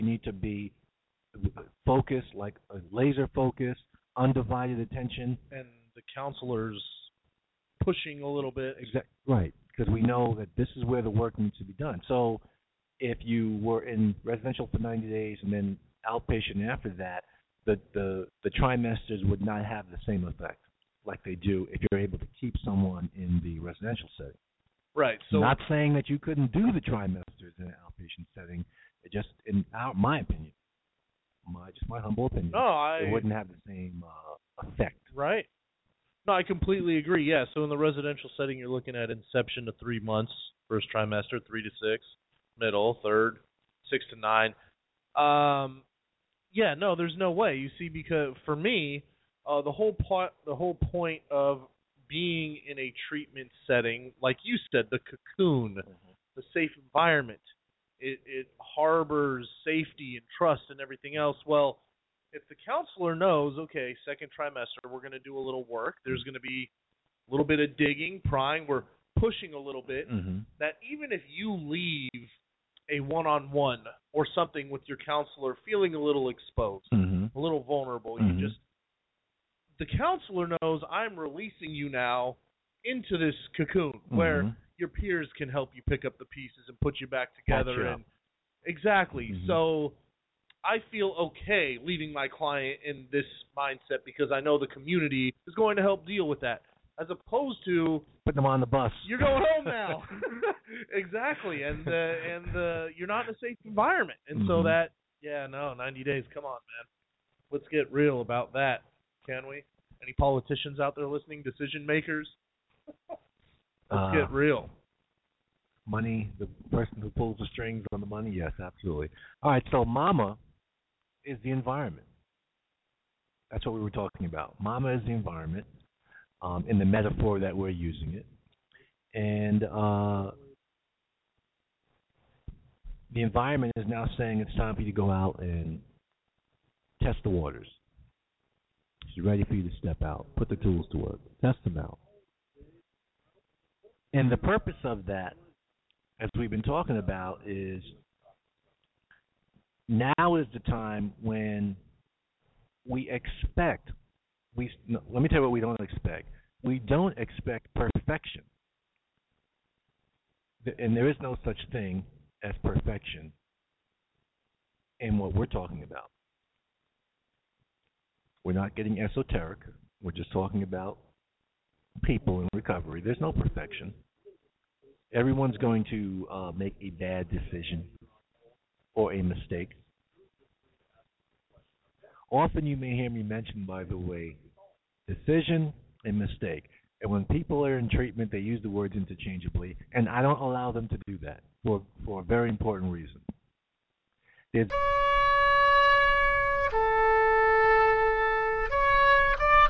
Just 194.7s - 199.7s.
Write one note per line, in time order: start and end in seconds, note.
194.70 196.70 C#5
196.72 198.69 A4
198.69 199.36 C#5
199.38 199.69 D5